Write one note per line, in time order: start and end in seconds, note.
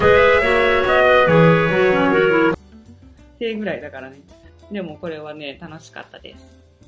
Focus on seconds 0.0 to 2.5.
0.00 0.41 G#3
0.00 0.41 G#4
0.00 0.40 B4
0.00 0.85 E5
0.40 0.83 A#3
0.40 1.27 F#4
0.40 1.04 C#5
0.85 1.27 B3
0.85 1.27 D#5
1.05 2.11 B4
1.27 1.69 E3
1.27 1.69 G#4
1.27 2.55 C#5
1.69 2.54 F#3
1.69 1.92 F#4
1.92 2.13 C#4
2.11 2.31 F#4
2.11 2.53 A#4
2.31 2.52 E4